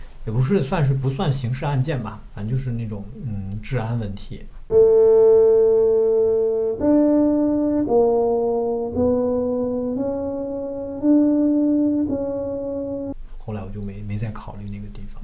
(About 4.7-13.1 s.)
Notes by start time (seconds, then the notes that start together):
4.70 A3
6.80 D4
7.87 A#3
8.95 B3
9.95 C#4
11.00 D4
12.09 C#4